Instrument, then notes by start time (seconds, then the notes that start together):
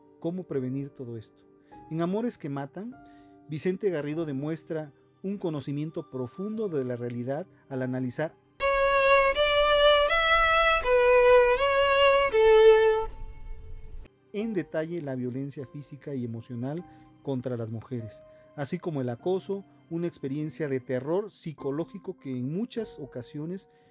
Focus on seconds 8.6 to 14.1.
violin
8.60 C#5
9.34 D5
10.08 E5
10.83 B4
11.57 C#5
12.31 A4